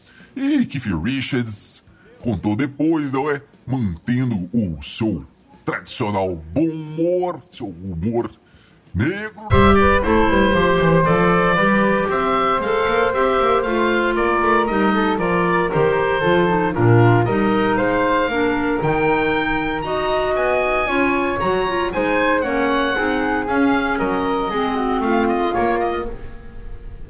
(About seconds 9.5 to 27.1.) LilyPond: <<
  \new Staff \with { instrumentName = "oboe" } { \time 4/4 \tempo 4 = 116 e''8 d''8 c''2 d''4~ | d''4 e''4 f''4 e''4 | f''4 d''4 dis''4 d''4 | c''2 ais'4 dis''4 |
f''2 g''2 | ais''4 gis''2 ais''4 | gis''4 fis''2 f''4 | dis''2 f''8 dis''8 cis''8 dis''8 | }
  \new Staff \with { instrumentName = "flute" } { \time 4/4 c''8 b'8 a'8 b'8 c''2 | b'4 c''2.~ | c''4 ais'4. a'8 ais'4~ | ais'4 a'4 f'4 ais'4 |
c''4 ais'2. | dis''2 cis''2 | c''4 cis''4 gis'2 | ais'4 gis'8 fis'8 f'2 | }
  \new Staff \with { instrumentName = "clarinet" } { \time 4/4 g'4 e'4 g'4 a'4 | g'2 a'4 g'4 | f'2 dis'4 f'4 | g'4 f'8 dis'8 d'4 dis'4~ |
dis'4 d'4 dis'2 | fis'2 f'4 fis'8 f'8 | dis'4 cis'4 dis'4 cis'4~ | cis'4 c'2 ais4 | }
  \new Staff \with { instrumentName = "double bass" } { \time 4/4 g4 a8 g8 f8 e8 f4 | g4 c'4 gis8 ais8 c'8 ais8 | a4 ais8 a8 g4 f4 | dis4 f4 ais,4 g4 |
gis4 ais4 dis2 | dis'4 b4 cis'4 fis4 | gis4 ais4 c'4 cis'4 | fis4 gis4 a4 ais4 | }
>>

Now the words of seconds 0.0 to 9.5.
E Keith Richards contou depois, não é? Mantendo o seu tradicional bom humor, seu humor negro,